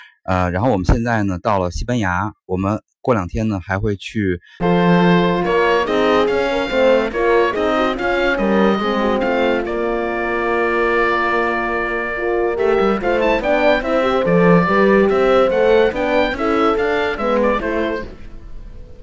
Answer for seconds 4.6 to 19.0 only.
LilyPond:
<<
  \new Staff \with { instrumentName = "oboe" } { \time 4/4 \tempo 4 = 143 c''2 cis''4 dis''4 | f''2 cis''4 dis''4 | f''4 dis''2 f''4 | d''1~ |
d''2. e''4 | f''8 a''8 g''4 e''4 d''4~ | d''4 e''4 fis''4 g''4 | e''4 f''4 e''8 d''8 c''4 | }
  \new Staff \with { instrumentName = "horn" } { \time 4/4 a'2 ais'4 gis'4~ | gis'8 ais'8 c''4 ais'4 gis'8 fis'8 | f'4 ais'4 gis'8 fis'8 f'4~ | f'1~ |
f'2 ais'2 | c''4 d''4 c''2 | b'4 c''2 b'4 | a'2 b'4 a'4 | }
  \new Staff \with { instrumentName = "horn" } { \time 4/4 f'2. dis'4 | cis'4 c'4 f'4 dis'4 | cis'2 c'2 | ais1~ |
ais2 f'4 g'4 | f'8 e'8 d'4 e'8 g'8 a'4 | g'2 a'4 d'4 | e'4 d'4 b4 e'4 | }
  \new Staff \with { instrumentName = "cello" } { \time 4/4 f2 ais4 c'4 | cis'4 a4 ais4 c'4 | cis'4 g4 gis4 a4 | ais1~ |
ais2. a8 g8 | a4 b4 c'4 f4 | g4 c'4 a4 b4 | cis'4 d'4 gis4 a4 | }
>>